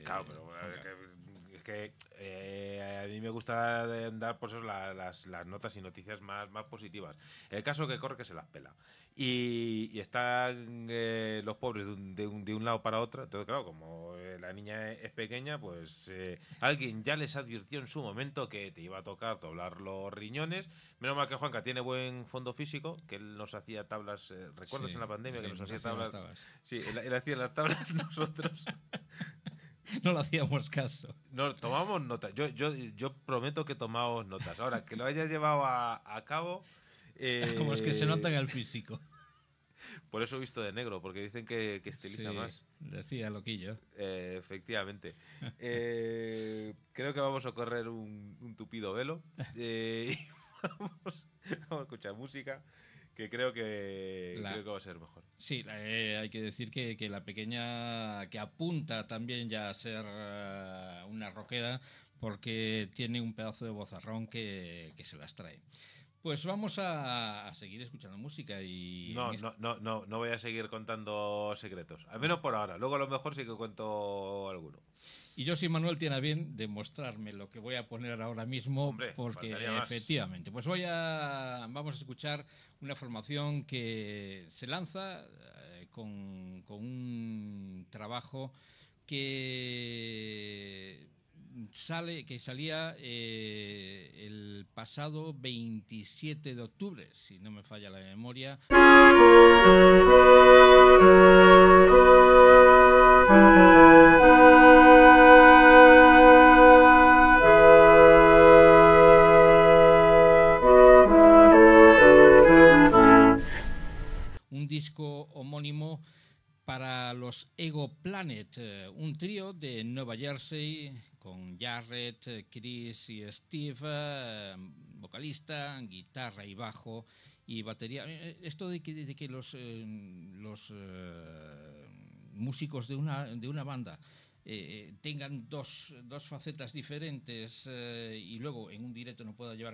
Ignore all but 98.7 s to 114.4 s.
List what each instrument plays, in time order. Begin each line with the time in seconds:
98.70 bassoon C#4, clarinet F4, oboe G#4, flute C#5
99.13 bassoon A#3, oboe A#4
99.60 bassoon F#3, clarinet F#4
100.04 bassoon B3, oboe B4, flute D#5
100.99 bassoon F#3, oboe A#4, flute C#5
101.87 bassoon B3, oboe B4, flute D#5
103.27 bassoon G3, clarinet E4, flute G#5
103.54 bassoon F#3
103.72 bassoon E3
104.17 bassoon B3, clarinet D#4, flute F#5
107.40 bassoon E3, clarinet G#4, flute E5
110.59 bassoon B3, clarinet F#4, flute D#5
111.04 bassoon G#3, clarinet E4, flute E5
111.50 bassoon A3, oboe A4, flute C#5
111.97 bassoon D3, clarinet F#4, flute B4
112.43 bassoon E3, clarinet E4, oboe G#4
112.68 clarinet D4
112.90 bassoon A2, clarinet C#4, oboe E4, flute A4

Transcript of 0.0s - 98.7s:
Claro, pero bueno, es Carlos. que, es que, eh, a mí me gusta dar por eso la- las, las notas y noticias más, más positivas. El caso que corre que se las pela. Y, y están eh, los pobres de un, de, un, de un lado para otro. Entonces, claro, como eh, la niña es pequeña, pues eh, alguien ya les advirtió en su momento que te iba a tocar doblar los riñones. Menos mal que Juanca tiene buen fondo físico, que él nos hacía tablas. eh, ¿Recuerdas Sí, en la pandemia que nos hacía hacía las tablas? tablas. Sí, él, él hacía las tablas nosotros. No le hacíamos caso. No, tomamos notas. Yo, yo, yo prometo que tomamos notas. Ahora, que lo hayas llevado a, a cabo. eh, Como es que se nota en el físico. Por eso he visto de negro, porque dicen que, que estiliza Sí, más. Decía loquillo. Eh, efectivamente. Eh, creo que vamos a correr un, un tupido velo. Vamos, vamos a escuchar música que creo que, La- creo que va a ser mejor. Sí, eh, hay que decir que, que la pequeña que apunta también ya a ser eh, una rockera porque tiene un pedazo de vozarrón que, que se las trae. Pues vamos a, a seguir escuchando música y... No, no, no, no, no voy a seguir contando secretos. Al menos por ahora. Luego a lo mejor sí que cuento alguno. Y yo, si Manuel tiene a bien demostrarme lo que voy a poner ahora mismo, Hombre, porque efectivamente, pues voy a vamos a escuchar una formación que se lanza eh, con, con un trabajo que sale que salía eh, el pasado 27 de octubre, si no me falla la memoria,